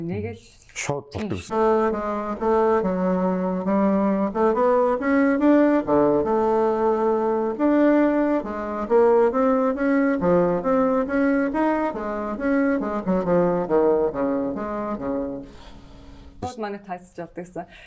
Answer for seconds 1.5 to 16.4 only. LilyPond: \new Staff \with { instrumentName = "bassoon" } { \time 4/4 \tempo 4 = 138 a4 gis4 a4 fis4~ | fis4 g4. a8 b4 | cis'4 d'4 d4 a4~ | a2 d'2 |
gis4 ais4 c'4 cis'4 | f4 c'4 cis'4 dis'4 | gis4 cis'4 gis8 fis8 f4 | dis4 cis4 gis4 cis4 | }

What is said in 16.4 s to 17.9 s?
Шууд монетайз болдог гэсэн.